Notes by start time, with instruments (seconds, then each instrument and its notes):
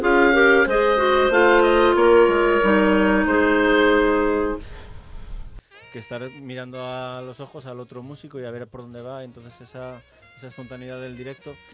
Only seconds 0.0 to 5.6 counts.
0.00 bassoon C#4, clarinet F4 G#4, oboe F5
0.33 clarinet G4 A#4
0.65 bassoon G#3, clarinet G#4 C5, oboe D#5
0.97 clarinet F#4
1.29 bassoon A3, clarinet F4, oboe F5
1.62 oboe D#5
1.94 bassoon A#3, clarinet A#4, oboe C#5
2.28 bassoon G#3
2.62 bassoon G3, clarinet D#4
3.25 bassoon G#3, clarinet G#4, oboe C5